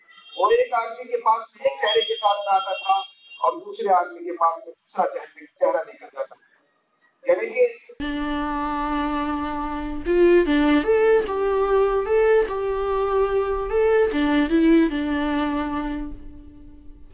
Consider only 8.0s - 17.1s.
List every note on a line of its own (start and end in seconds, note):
8.00 10.03 D4
10.05 10.45 F4
10.45 10.83 D4
10.83 11.24 A4
11.27 12.06 G4
12.06 12.46 A4
12.48 13.69 G4
13.70 14.10 A4
14.11 14.49 D4
14.49 14.89 E4
14.89 16.11 D4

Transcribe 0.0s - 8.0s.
اور ایک آدمی کے پاس میں ایک چہرے کے ساتھ میں آتا تھا اور دوسرے آدمی کے پاس میں دوسرا چہرے چہرہ لے کر جاتا تھا۔ یعنی کہ